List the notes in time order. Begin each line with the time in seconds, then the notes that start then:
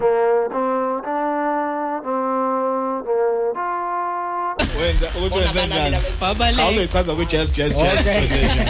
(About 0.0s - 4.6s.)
0.00 A#3
0.52 C4
1.04 D4
2.02 C4
3.04 A#3
3.55 F4